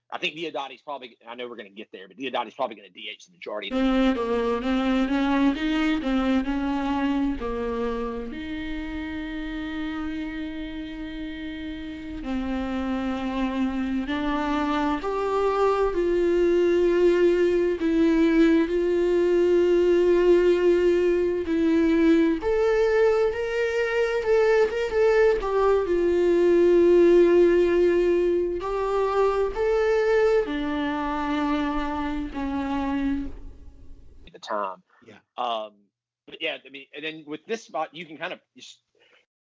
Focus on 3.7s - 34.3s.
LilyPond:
\new Staff \with { instrumentName = "viola" } { \time 4/4 \tempo 4 = 65 c'8 ais8 c'8 cis'8 dis'8 c'8 cis'4 | ais4 dis'2.~ | dis'4~ dis'16 c'2 d'8.~ | d'16 g'4 f'2 e'8.~ |
e'16 f'2. e'8.~ | e'16 a'4 ais'4 a'8 ais'16 a'8 g'8 | f'2. g'4 | a'4 d'2 cis'4 | }